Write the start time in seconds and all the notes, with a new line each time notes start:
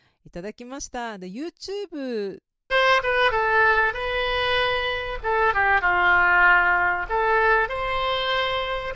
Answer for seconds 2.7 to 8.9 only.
2.70 C5
3.03 B4
3.31 A4
3.93 B4
5.23 A4
5.54 G4
5.81 F4
7.09 A4
7.69 C5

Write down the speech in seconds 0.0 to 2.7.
いただきました。で、YouTube